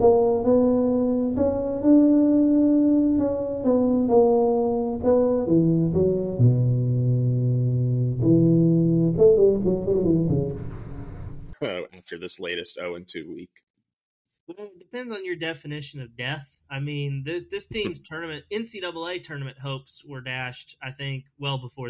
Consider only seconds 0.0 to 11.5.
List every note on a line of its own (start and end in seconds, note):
0.00 0.44 A#3
0.44 1.36 B3
1.36 1.82 C#4
1.82 3.18 D4
3.18 3.63 C#4
3.63 4.08 B3
4.08 5.00 A#3
5.03 5.47 B3
5.47 5.93 E3
5.93 6.38 F#3
6.38 8.21 B2
8.22 9.13 E3
9.17 9.36 A3
9.36 9.59 G3
9.64 9.85 F#3
9.85 9.93 G3
9.93 10.04 F#3
10.04 10.27 E3
10.28 10.51 C#3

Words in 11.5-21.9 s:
uh, after this latest 0 and 2 week? Well, it depends on your definition of death. I mean, th- this team's tournament, NCAA tournament hopes were dashed, I think, well before